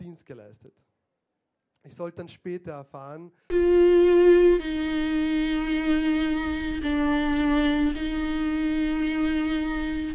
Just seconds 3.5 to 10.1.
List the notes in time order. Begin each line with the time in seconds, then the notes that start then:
3.50 F4
4.59 D#4
6.82 D4
7.94 D#4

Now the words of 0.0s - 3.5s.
Dienst geleistet. Ich sollte dann später erfahren,